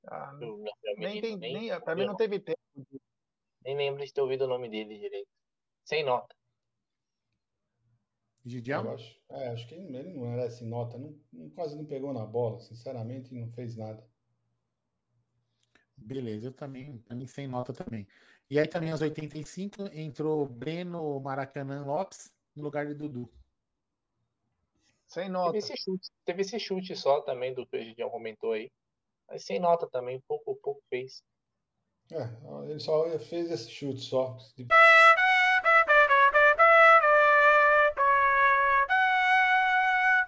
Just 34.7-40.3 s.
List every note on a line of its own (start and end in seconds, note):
34.70 35.16 E5
35.16 35.62 F#5
35.64 35.87 E5
35.87 36.08 D5
36.08 36.31 C#5
36.33 36.56 D5
36.58 37.00 E5
37.00 37.93 D5
37.97 38.88 C#5
38.88 40.28 F#5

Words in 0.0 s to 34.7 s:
Ah, nem tem, nem, pra mim não teve tempo. nem lembro de ter ouvido o nome dele direito. Sem nota. Gidião? Eu acho, é, acho que ele não merece nota, não, não- quase não pegou na bola, sinceramente, não fez nada. Beleza, eu também, pra mim sem nota também. E aí também aos 85 entrou Breno Maracanã Lopes no lugar de Dudu. Sem Teve nota. esse chute, teve esse chute só também do que o Egidião comentou aí. Mas sem nota também, pouco, pouco fez. É, ele só fez esse chute só,